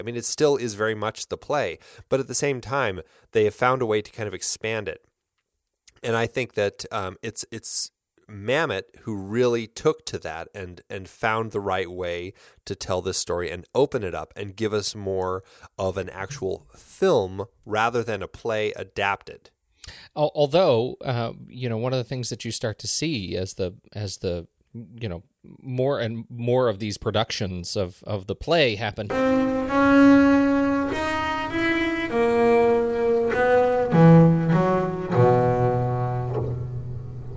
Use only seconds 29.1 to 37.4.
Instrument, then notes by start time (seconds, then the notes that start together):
double bass
29.10 C4
29.68 C#4
30.92 D#4
31.50 E4
32.10 A#3
33.33 B3
33.92 E3
34.53 F#3
35.15 B2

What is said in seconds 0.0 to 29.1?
I mean, it still is very much the play, but at the same time, they have found a way to kind of expand it. And I think that um, it's it's Mamet who really took to that and and found the right way to tell this story and open it up and give us more of an actual film rather than a play adapted. Although, uh, you know, one of the things that you start to see as the as the you know more and more of these productions of of the play happen